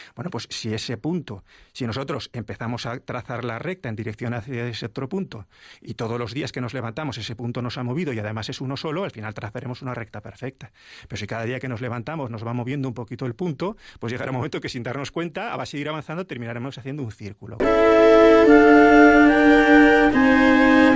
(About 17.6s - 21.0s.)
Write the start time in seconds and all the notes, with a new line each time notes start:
17.60 C#4 E4 A4 E5
18.43 D4 F5
19.28 A#4 G5
20.11 C4 D#4 C5 G#5